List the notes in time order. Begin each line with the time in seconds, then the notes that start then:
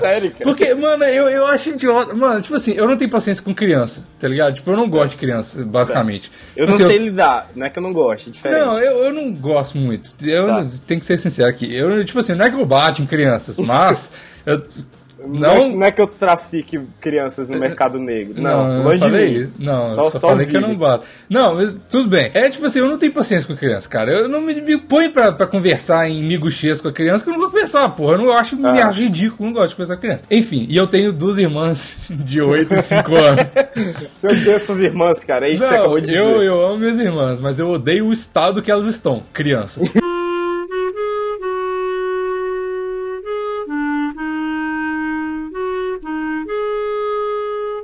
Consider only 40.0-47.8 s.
40.00 F4
40.67 F#4
40.92 G#4
41.38 F#4
43.23 G#4
43.66 D4
44.14 D#4
45.51 F#4
46.02 D#4
46.45 G#4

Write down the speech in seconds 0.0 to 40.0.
Sério, cara? Porque, mano, eu, eu acho idiota. Mano, tipo assim, eu não tenho paciência com criança, tá ligado? Tipo, eu não gosto de criança, basicamente. Eu Tipo não assim, sei lidar, não é que eu não gosto, é diferente. Não, eu, eu não gosto muito. Eu Tá. tenho que ser sincero aqui. Eu, tipo assim, não é que eu bato em crianças, mas. eu- Não, é, não. não é que eu trafique crianças no mercado negro. Não, eu longe falei, de mim. Não, Só- eu só, só falei que eu não vírus. bato. Não, mas tudo bem. É tipo assim, eu não tenho paciência com criança, cara. Eu não me, me põe pra, pra conversar em miguxês com a criança, que eu não vou conversar, porra. Eu não acho, me Ah. acho ridículo, não gosto de conversar com criança. Enfim, e eu tenho duas irmãs de 8 e 5 anos. Seu Deus, suas irmãs, cara, é isso que você Não, acabou de dizer. eu, eu amo minhas irmãs, mas eu odeio o estado que elas estão, crianças, tá